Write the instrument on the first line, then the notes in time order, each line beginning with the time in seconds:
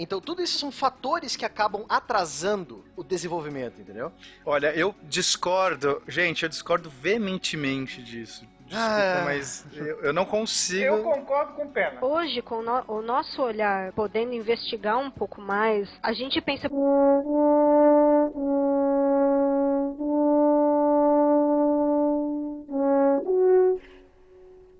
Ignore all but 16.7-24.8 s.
horn
16.70 C#4
17.23 D4
18.35 C#4
19.98 D4
22.68 C#4
23.25 F#4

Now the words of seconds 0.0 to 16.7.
Então, tudo isso são fatores que acabam atrasando o desenvolvimento, entendeu? Olha, eu discordo, gente, eu discordo veementemente disso. Desculpa, Ah. mas eu, eu não consigo. Eu concordo com o Pena. Hoje, com o, no- o nosso olhar, podendo investigar um pouco mais, a gente pensa,